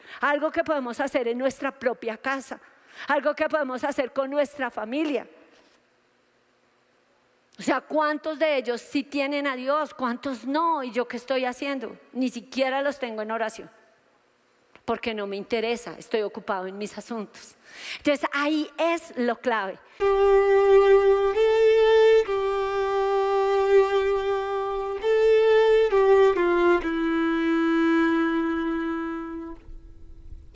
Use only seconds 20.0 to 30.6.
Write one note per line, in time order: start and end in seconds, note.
20.00 21.34 G4
21.34 22.25 A4
22.25 24.98 G4
25.01 25.90 A4
25.90 26.36 G4
26.36 26.81 F4
26.82 29.55 E4